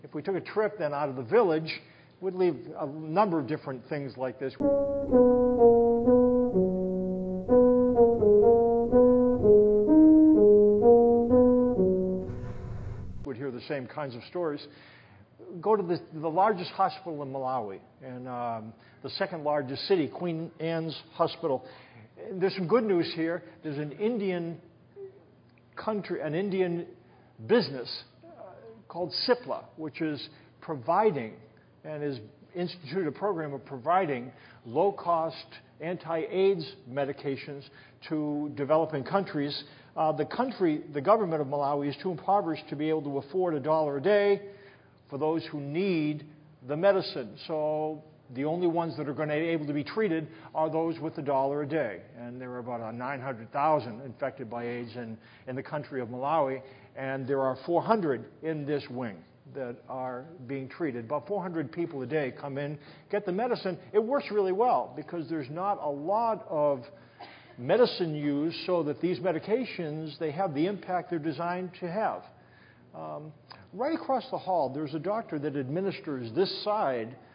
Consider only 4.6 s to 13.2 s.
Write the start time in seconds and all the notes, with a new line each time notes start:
4.60 C#4
5.11 B3
5.57 A#3
6.05 B3
6.52 F#3
7.48 B3
7.95 A#3
8.19 G#3
8.42 A#3
8.91 B3
9.42 G#3
9.87 D#4
10.34 G#3
10.81 A#3
11.29 B3
11.76 F#3